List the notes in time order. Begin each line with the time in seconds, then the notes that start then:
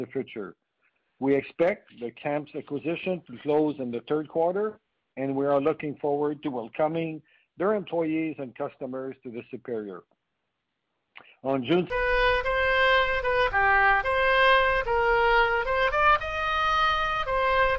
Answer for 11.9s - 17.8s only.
11.90 B4
12.44 C5
13.23 B4
13.51 G4
14.03 C5
14.85 A#4
15.65 C5
15.91 D5
16.20 D#5
17.26 C5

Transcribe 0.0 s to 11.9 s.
the future. We expect the Kamps acquisition to close in the third quarter, and we are looking forward to welcoming their employees and customers to the Superior. On June